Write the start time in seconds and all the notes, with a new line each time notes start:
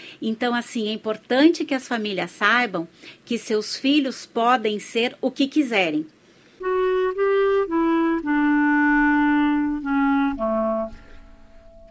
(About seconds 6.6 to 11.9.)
6.60 F#4
7.14 G4
7.67 E4
8.22 D4
9.81 C#4
10.35 A3